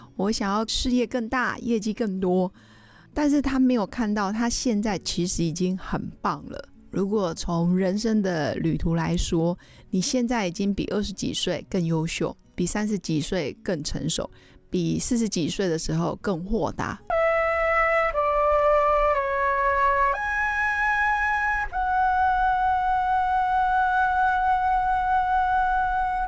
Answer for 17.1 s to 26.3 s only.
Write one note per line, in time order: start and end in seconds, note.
17.10 18.12 E5
18.12 19.14 D5
19.14 20.13 C#5
20.13 21.65 G#5
21.71 26.27 F#5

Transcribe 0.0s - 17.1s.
我想要事业更大、业绩更多。但是他没有看到，他现在其实已经很棒了。如果从人生的旅途来说，你现在已经比二十几岁更优秀，比三十几岁更成熟，比四十几岁的时候更豁达。